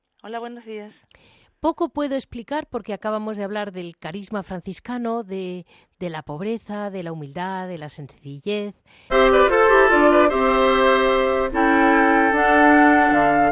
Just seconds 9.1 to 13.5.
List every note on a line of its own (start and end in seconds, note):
9.10 9.46 C4
9.10 9.49 G4
9.10 9.30 C5
9.10 9.28 E5
9.32 9.50 B4
9.32 9.48 D5
9.46 9.66 F4
9.46 9.69 A4
9.46 10.11 A4
9.46 9.89 C5
9.69 9.92 E4
9.69 9.89 G4
9.89 10.32 D4
9.89 10.29 F4
9.89 10.29 D5
10.11 10.28 B4
10.28 11.52 C4
10.28 11.50 G4
10.28 11.49 C5
10.28 11.50 E5
11.51 12.31 C#4
11.51 12.32 E4
11.51 13.51 A4
11.51 12.34 G5
12.31 13.11 D4
12.31 13.51 D4
12.31 13.13 F#5
13.11 13.51 D3
13.11 13.51 F5